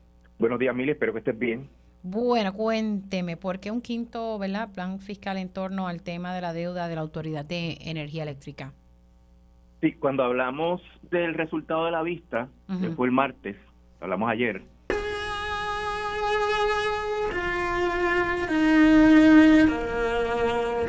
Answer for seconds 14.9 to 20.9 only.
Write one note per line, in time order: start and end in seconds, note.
14.90 17.30 G#4
17.31 18.48 F4
18.48 19.68 D#4
19.68 20.88 A#3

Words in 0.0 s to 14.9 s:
Buenos días, Mili, espero que estés bien. Bueno, cuénteme, ¿por qué un quinto ¿verdad? plan fiscal en torno al tema de la deuda de la Autoridad de Energía Eléctrica? Sí, cuando hablamos del resultado de la vista, que fue el martes, hablamos ayer,